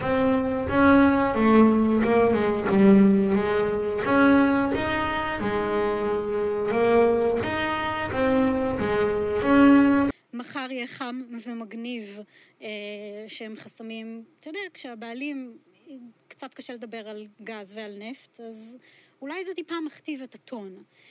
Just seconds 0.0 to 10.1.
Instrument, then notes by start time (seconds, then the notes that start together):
double bass
0.01 C4
0.69 C#4
1.35 A3
2.03 A#3
2.33 G#3
2.69 G3
3.35 G#3
4.04 C#4
4.74 D#4
5.40 G#3
6.71 A#3
7.43 D#4
8.11 C4
8.79 G#3
9.42 C#4